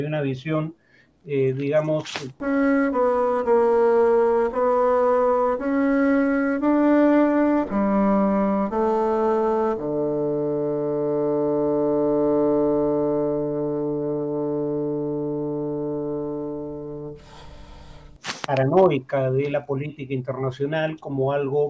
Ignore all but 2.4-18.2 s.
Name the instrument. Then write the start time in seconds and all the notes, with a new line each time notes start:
bassoon
2.40 C#4
2.92 B3
3.44 A#3
4.52 B3
5.58 C#4
6.60 D4
7.70 G3
8.70 A3
9.77 D3